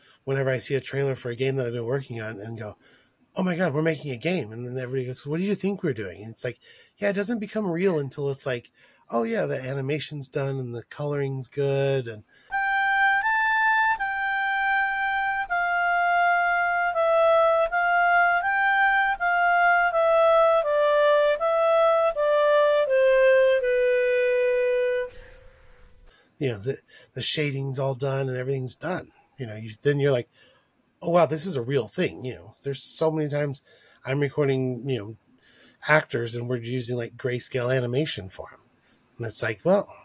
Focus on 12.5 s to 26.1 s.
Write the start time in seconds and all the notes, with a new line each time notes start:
12.50 G5
13.22 A5
13.98 G5
15.48 F5
16.93 E5
17.70 F5
18.41 G5
19.19 F5
19.91 E5
20.63 D5
21.39 E5
22.15 D5
22.87 C5
23.61 B4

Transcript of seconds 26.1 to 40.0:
you know the the shading's all done and everything's done you know you then you're like oh wow this is a real thing you know there's so many times I'm recording you know actors and we're using like grayscale animation for them. And it's like, well,